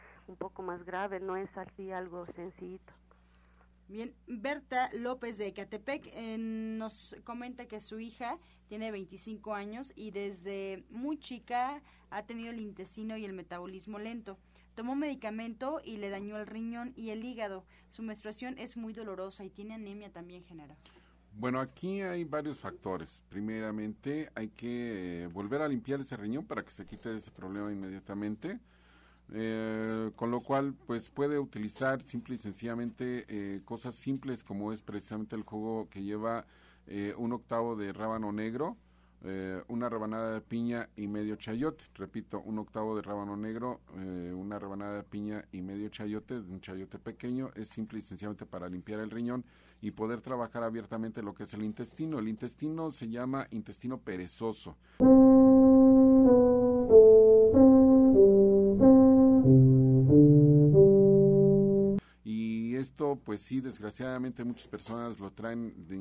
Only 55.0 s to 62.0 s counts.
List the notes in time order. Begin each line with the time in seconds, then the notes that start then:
55.00 C4
56.24 B3
56.88 A3
57.53 C4
58.13 G3
58.79 C4
59.43 C3
60.08 D3
60.72 G3